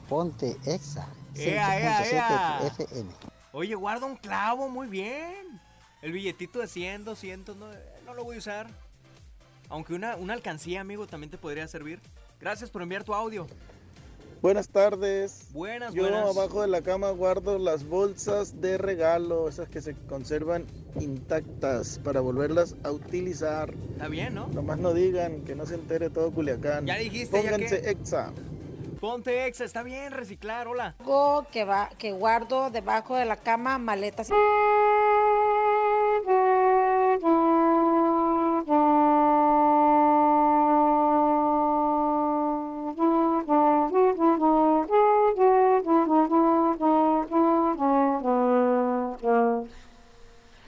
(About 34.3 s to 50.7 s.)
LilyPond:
\new Staff \with { instrumentName = "saxophone" } { \time 4/4 \tempo 4 = 125 gis'1 | fis'2 e'2~ | e'4 d'2.~ | d'1~ |
d'2 e'4 d'4 | fis'8 e'8 dis'4 gis'4 fis'4 | e'8 dis'8 e'4 dis'4 e'4 | cis'4 b2 ais4 | }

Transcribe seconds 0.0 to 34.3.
Ponte exa. FM. Oye, guarda un clavo, muy bien. El billetito de 100, 200, no, no lo voy a usar. Aunque una, una alcancía, amigo, también te podría servir. Gracias por enviar tu audio. Buenas tardes. Buenas, Yo buenas. abajo de la cama guardo las bolsas de regalo, esas que se conservan intactas para volverlas a utilizar. Está bien, ¿no? Nomás no digan que no se entere todo Culiacán. Ya dijiste, Pónganse ya que... exa. Ponte exa, está bien, reciclar, hola. Algo que, va, que guardo debajo de la cama, maletas